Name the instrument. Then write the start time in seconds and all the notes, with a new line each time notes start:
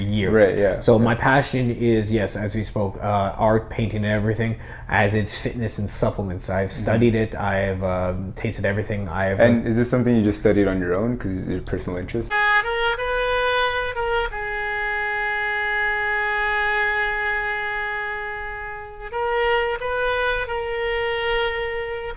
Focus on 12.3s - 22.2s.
oboe
12.30 G#4
12.63 A#4
12.97 B4
13.95 A#4
14.31 G#4
19.11 A#4
19.80 B4
20.47 A#4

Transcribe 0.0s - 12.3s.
years. Right, yeah, So my passion is yes, as we spoke, uh, art, painting, and everything. As it's fitness and supplements. I've studied it. I've um, tasted everything. I've Mm-hmm. And is this something you just studied on your own because your personal interest?